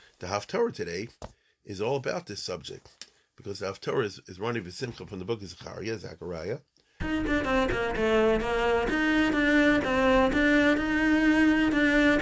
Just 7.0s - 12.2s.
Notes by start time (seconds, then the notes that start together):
7.01 D#4
7.26 D4
7.44 C4
7.71 A#3
7.96 A3
8.40 A#3
8.89 D#4
9.33 D4
9.84 C4
10.32 D4
10.77 D#4
11.72 D4